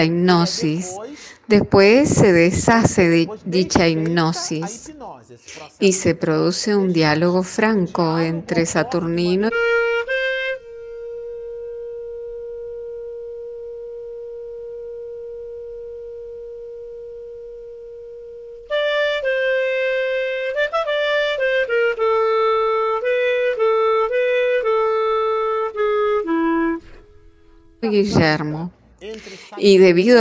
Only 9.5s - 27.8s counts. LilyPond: \new Staff \with { instrumentName = "clarinet" } { \time 4/4 \tempo 4 = 111 ais'4 c''4 ais'2~ | ais'1~ | ais'1~ | ais'1~ |
ais'4 d''4 c''2~ | c''8 d''16 e''16 d''4 c''8 ais'8 a'4~ | a'4 b'4 a'4 b'4 | a'2 gis'4 e'4 | }